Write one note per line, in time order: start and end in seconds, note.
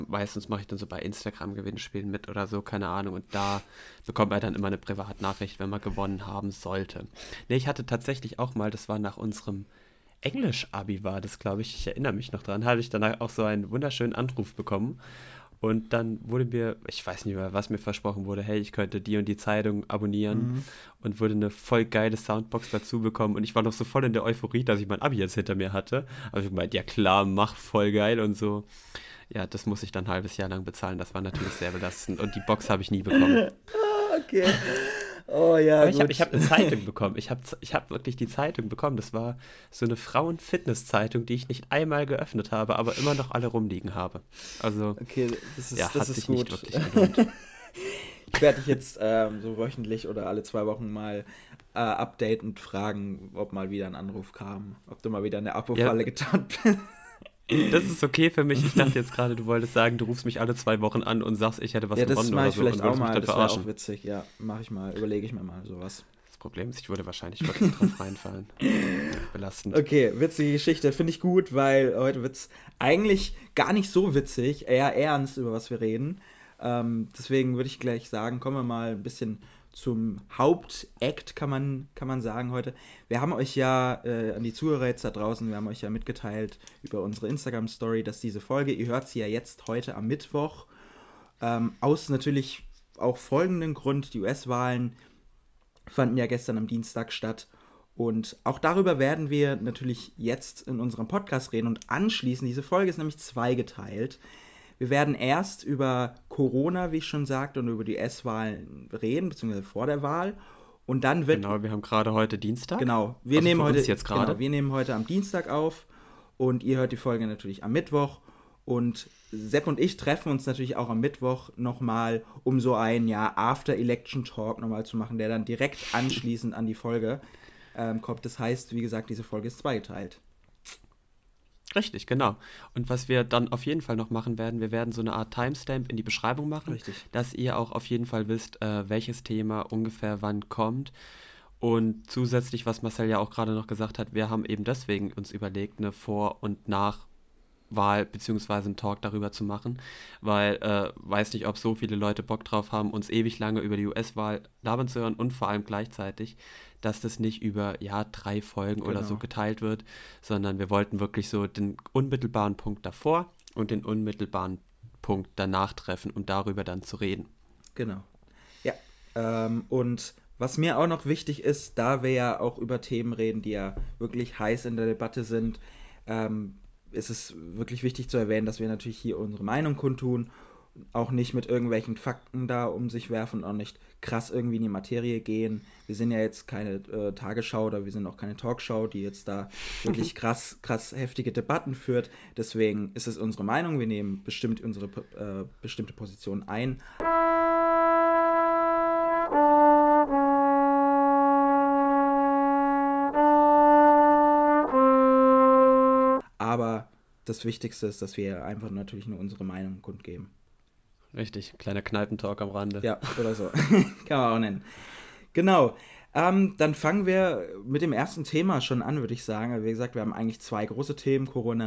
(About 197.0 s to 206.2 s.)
197.00 199.31 E4
199.33 200.07 D4
200.07 203.13 C#4
203.13 204.67 D4
204.71 206.21 C4